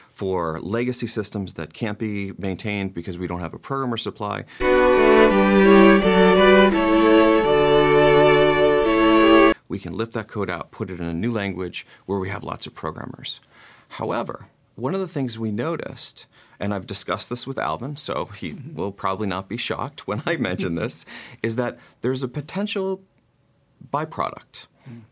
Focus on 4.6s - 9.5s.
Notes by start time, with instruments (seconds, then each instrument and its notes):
4.60 cello B3, viola D4, violin F#4 B4
4.96 cello A3
5.30 cello G3, violin G4
5.63 viola E4, violin C#5
5.98 cello F#3, viola F#4, violin A4 D5
6.35 cello G3, violin B4
6.71 cello A3, viola E4, violin A4 C#5
7.43 cello D3, viola F#4, violin D5
8.83 cello A3, viola E4, violin C#5
9.20 violin G4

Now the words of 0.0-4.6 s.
for legacy systems that can't be maintained because we don't have a programmer supply.